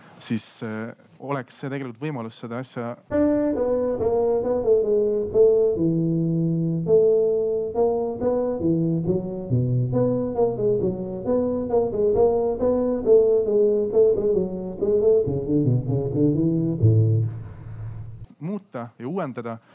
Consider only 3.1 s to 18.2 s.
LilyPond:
\new Staff \with { instrumentName = "tuba" } { \time 4/4 \tempo 4 = 136 d'4 b4 ais4 b8 a8 | gis4 a4 e2~ | e8 a2 ais4 b8~ | b8 e4 fis4 b,4 b8~ |
b8 ais8 gis8 fis4 b4 ais8 | gis8 ais4 b4 a4 gis8~ | gis8 a8 gis8 fis4 gis8 a8 cis8 | d8 b,8 cis8 d8 e4 a,4 | }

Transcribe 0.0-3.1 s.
siis oleks see tegelikult võimalus seda asja